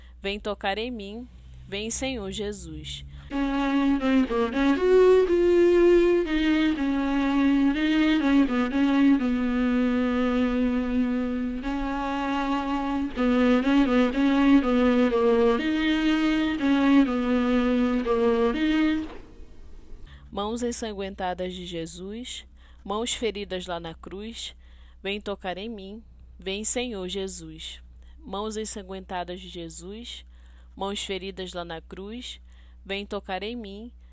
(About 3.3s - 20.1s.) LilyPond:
\new Staff \with { instrumentName = "viola" } { \time 4/4 \tempo 4 = 122 cis'4. c'8 ais8 cis'8 fis'4 | f'2 dis'4 cis'4~ | cis'4 dis'4 cis'8 b8 cis'4 | b1~ |
b4 cis'2. | b4 cis'8 b8 cis'4 b4 | ais4 dis'2 cis'4 | b2 ais4 dis'4 | }